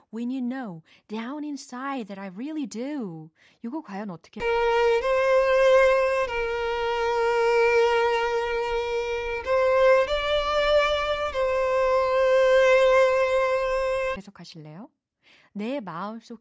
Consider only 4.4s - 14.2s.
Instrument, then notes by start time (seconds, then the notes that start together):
violin
4.40 A#4
5.01 C5
6.27 A#4
9.44 C5
10.07 D5
11.32 C5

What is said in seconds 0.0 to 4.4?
when you know down inside that I really do. 이거 과연 어떻게